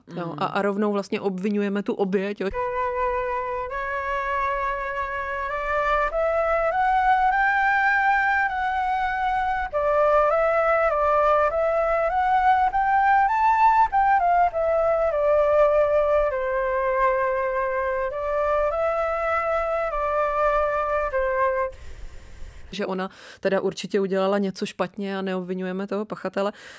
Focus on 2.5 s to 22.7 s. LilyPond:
\new Staff \with { instrumentName = "flute" } { \time 4/4 \tempo 4 = 100 b'2 cis''2~ | cis''4 d''4 e''4 fis''4 | g''2 fis''2 | d''4 e''4 d''4 e''4 |
fis''4 g''4 a''4 g''8 f''8 | e''4 d''2 c''4~ | c''2 d''4 e''4~ | e''4 d''2 c''4 | }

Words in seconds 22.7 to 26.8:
že ona teda určitě udělala něco špatně a neobvinujeme toho pachatele.